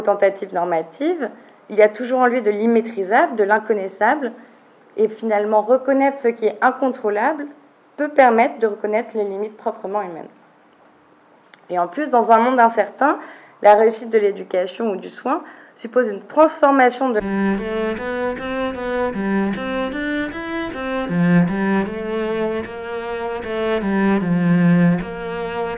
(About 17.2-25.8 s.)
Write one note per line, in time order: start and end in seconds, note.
17.20 17.58 G3
17.58 17.97 A3
17.98 18.37 B3
18.38 18.74 C4
18.74 19.13 B3
19.13 19.52 G3
19.56 19.92 C4
19.92 20.31 D4
20.32 20.71 E4
20.73 21.09 C4
21.09 21.48 F3
21.49 21.86 G3
21.86 22.64 A3
22.65 23.43 A#3
23.43 23.82 A3
23.82 24.21 G3
24.21 24.99 F3
25.01 25.77 A#3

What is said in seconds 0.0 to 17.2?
tentatives normatives, il y a toujours en lui de l'immaîtrisable, de l'inconnaissable, et finalement reconnaître ce qui est incontrôlable peut permettre de reconnaître les limites proprement humaines. Et en plus, dans un monde incertain, la réussite de l'éducation ou du soin suppose une transformation de